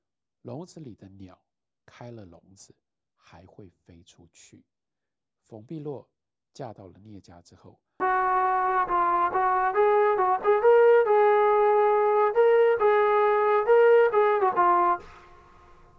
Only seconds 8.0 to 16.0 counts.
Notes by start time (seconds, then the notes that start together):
8.00 F#4
8.88 F4
9.33 F#4
9.74 G#4
10.17 F#4
10.44 G#4
10.62 A#4
11.05 G#4
12.34 A#4
12.79 G#4
13.66 A#4
14.12 G#4
14.41 F#4
14.55 F4